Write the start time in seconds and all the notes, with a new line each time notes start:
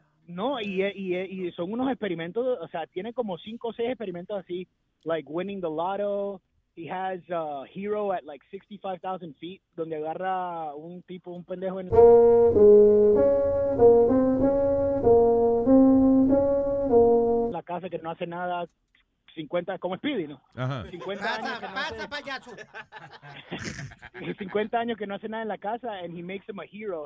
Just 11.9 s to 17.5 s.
11.92 A#3
12.54 G#3
13.15 C#4
13.78 A#3
14.08 C4
14.40 C#4
15.02 A#3
15.65 C4
16.29 C#4
16.89 A#3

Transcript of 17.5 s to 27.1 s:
la casa que no hace nada, 50, como Speedy, ¿no? Ajá. 50 años, que no hace, payaso. 50 años que no hace nada en la casa, and he makes him a hero.